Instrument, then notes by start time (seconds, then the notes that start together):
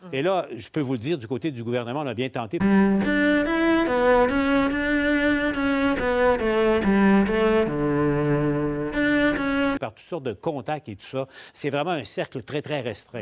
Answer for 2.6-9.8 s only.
cello
2.60 G3
3.05 D4
3.45 E4
3.87 B3
4.29 C#4
4.70 D4
5.54 C#4
5.99 B3
6.39 A3
6.84 G3
7.26 A3
7.66 D3
8.93 D4
9.36 C#4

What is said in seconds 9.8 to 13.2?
par toutes sortes de contacts et tout ça. C'est vraiment un cercle très très restreint.